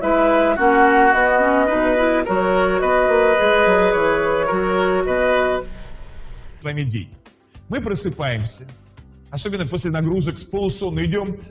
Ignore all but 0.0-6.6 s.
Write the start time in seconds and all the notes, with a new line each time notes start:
0.00 G#3 E4 B4 E5
0.55 A#3 C#4 F#4 F#5
1.12 B3 D#5
1.39 C#4
1.66 B2 D#4 B4
1.96 E4
2.25 F#3 F#4 A#4 C#5
2.80 B3 B4 D#5
3.07 A#3
3.36 G#3 G#4
3.65 F#3
3.92 E3 C#5
4.46 F#3 F#4 A#4
5.05 B2 B4 D#5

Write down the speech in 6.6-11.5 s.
вами день. Мы просыпаемся, особенно после нагрузок с полусонно, идем